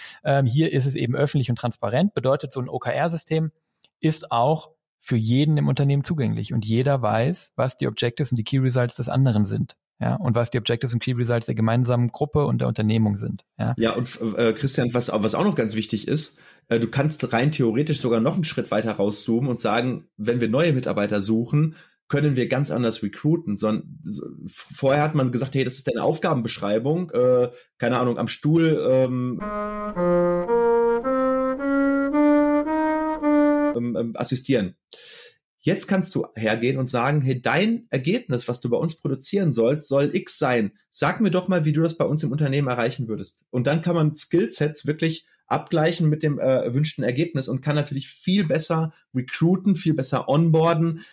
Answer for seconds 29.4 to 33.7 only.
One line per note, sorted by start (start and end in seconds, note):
29.40 29.93 G#3
29.95 30.46 F3
30.46 31.00 A#3
31.02 31.56 C4
31.57 32.11 C#4
32.11 32.64 D4
32.64 33.18 D#4
33.21 33.74 D4